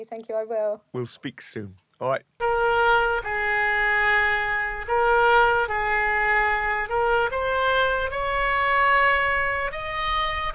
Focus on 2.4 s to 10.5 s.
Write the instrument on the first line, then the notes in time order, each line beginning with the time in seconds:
oboe
2.40 A#4
3.23 G#4
4.88 A#4
5.68 G#4
6.89 A#4
7.31 C5
8.10 C#5
9.71 D#5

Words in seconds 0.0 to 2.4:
Thank you. I will. we'll speak soon. All right.